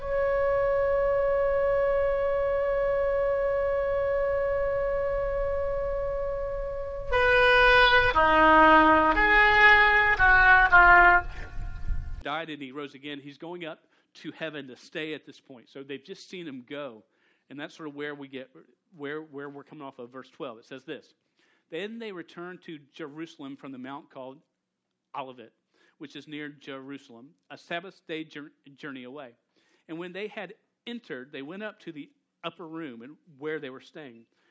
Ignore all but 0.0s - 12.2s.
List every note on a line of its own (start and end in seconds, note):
0.00 7.11 C#5
7.11 8.13 B4
8.14 9.15 D#4
9.15 10.17 G#4
10.18 10.68 F#4
10.71 11.22 F4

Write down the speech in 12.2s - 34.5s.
died and he rose again. He's going up to heaven to stay at this point. So they've just seen him go. And that's sort of where we get, where, where we're coming off of verse 12. It says this Then they returned to Jerusalem from the mount called Olivet, which is near Jerusalem, a Sabbath day journey away. And when they had entered, they went up to the upper room and where they were staying.